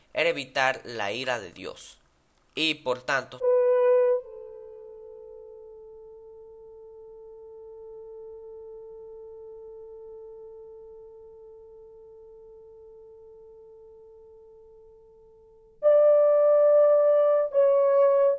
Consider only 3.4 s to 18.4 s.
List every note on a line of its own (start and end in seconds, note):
3.40 4.23 B4
4.23 15.80 A4
15.82 17.52 D5
17.52 18.37 C#5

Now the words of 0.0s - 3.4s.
era evitar la ira de Dios y por tanto